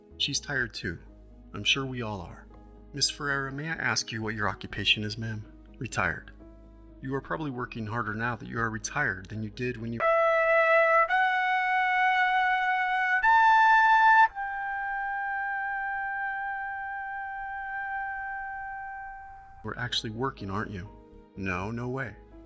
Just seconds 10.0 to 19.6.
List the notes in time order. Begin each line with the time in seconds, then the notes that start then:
10.00 E5
11.08 F#5
13.22 A5
14.29 G5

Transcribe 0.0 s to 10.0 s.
She's tired too. I'm sure we all are. Miss Ferrera, may I ask you what your occupation is, ma'am? Retired. You are probably working harder now that you are retired than you did when you